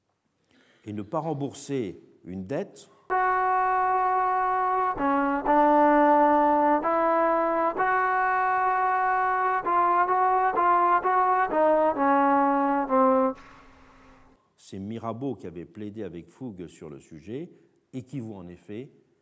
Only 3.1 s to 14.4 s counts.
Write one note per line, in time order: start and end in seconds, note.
3.10 4.96 F#4
4.98 5.44 C#4
5.46 6.82 D4
6.82 7.75 E4
7.77 9.63 F#4
9.65 10.07 F4
10.07 10.54 F#4
10.55 11.02 F4
11.03 11.49 F#4
11.50 11.95 D#4
11.95 12.88 C#4
12.88 13.34 C4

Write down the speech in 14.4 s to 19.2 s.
c'est Mirabeau qui avait plaidé avec fougue sur le sujet, équivaut en effet